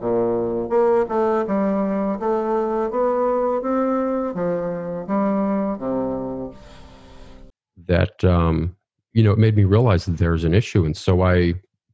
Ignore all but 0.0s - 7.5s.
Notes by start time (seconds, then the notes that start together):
0.00 A#2
0.69 A#3
1.08 A3
1.46 G3
2.19 A3
2.90 B3
3.61 C4
4.34 F3
5.07 G3
5.78 C3